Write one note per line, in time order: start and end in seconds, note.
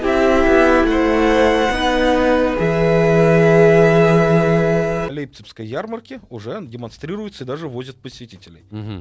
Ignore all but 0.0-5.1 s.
0.00 0.45 C4
0.00 1.69 E4
0.00 0.87 G4
0.00 0.85 E5
0.47 0.83 B3
0.83 1.68 A3
0.83 1.74 C5
0.83 2.54 F#5
1.70 2.55 B3
1.70 2.56 D#4
1.70 5.08 B4
2.56 5.08 E3
2.56 5.08 G#4
2.56 5.08 E5